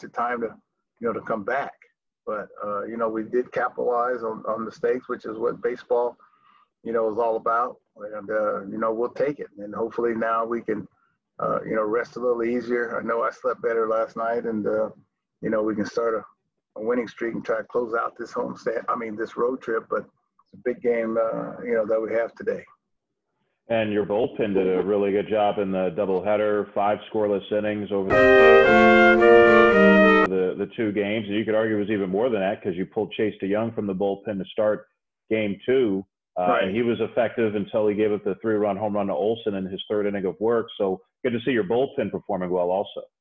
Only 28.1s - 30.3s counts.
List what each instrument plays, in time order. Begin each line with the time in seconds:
28.10 double bass C4, horn G4, clarinet C5, trumpet D#5
28.37 double bass A#3
28.64 double bass A3, horn F4, trumpet F5
29.18 double bass A#3, clarinet A#4, trumpet D5
29.45 double bass A3
29.69 double bass G3, horn D#4, trumpet D#5
30.01 clarinet A4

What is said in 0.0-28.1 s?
of time to you know to come back. But uh, you know we did capitalize on, on mistakes, which is what baseball you know is all about and uh, you know we'll take it. And hopefully now we can, uh, you know, rest a little easier. I know I slept better last night, and uh, you know we can start a, a, winning streak and try to close out this homestand. I mean this road trip, but it's a big game, uh, you know, that we have today. And your bullpen did a really good job in the doubleheader, five scoreless innings over